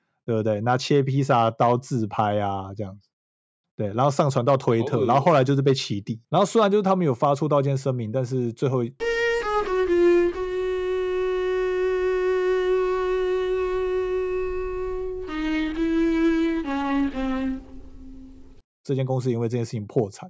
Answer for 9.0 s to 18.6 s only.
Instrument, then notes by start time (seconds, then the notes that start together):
viola
9.00 A#4
9.42 G#4
9.66 F#4
9.87 F4
10.34 F#4
15.28 D#4
15.76 E4
16.64 C#4
17.13 C4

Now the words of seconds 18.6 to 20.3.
这间公司因为这件事情破产。